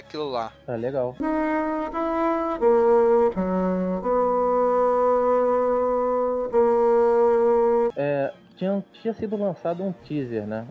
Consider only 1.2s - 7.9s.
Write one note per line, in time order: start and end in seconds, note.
1.20 1.91 D#4
1.93 2.60 E4
2.60 3.30 A#3
3.35 4.01 F#3
4.01 6.48 B3
6.51 7.90 A#3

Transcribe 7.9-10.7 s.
É, tinha, tinha sido lançado um teaser, né?